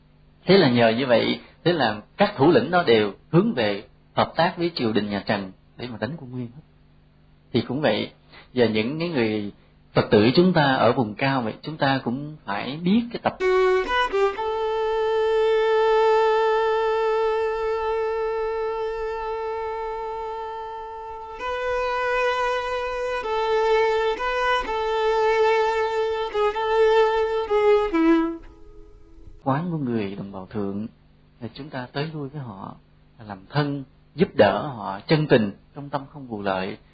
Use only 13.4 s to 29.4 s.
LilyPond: \new Staff \with { instrumentName = "violin" } { \time 4/4 \tempo 4 = 128 fis'4 b'8 g'8 a'2~ | a'1~ | a'1~ | a'1~ |
a'4 b'2.~ | b'4 a'2 b'4 | a'2.~ a'8 gis'8 | a'2 gis'4 e'4 | }